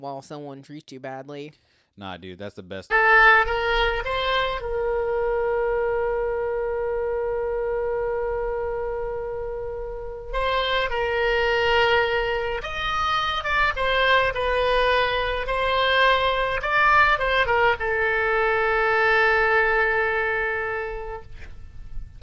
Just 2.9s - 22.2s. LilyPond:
\new Staff \with { instrumentName = "oboe" } { \time 4/4 \tempo 4 = 105 a'4 ais'4 c''4 ais'4~ | ais'1~ | ais'1~ | ais'4 c''4 ais'2~ |
ais'4 dis''4. d''8 c''4 | b'2 c''2 | d''4 c''8 ais'8 a'2~ | a'1 | }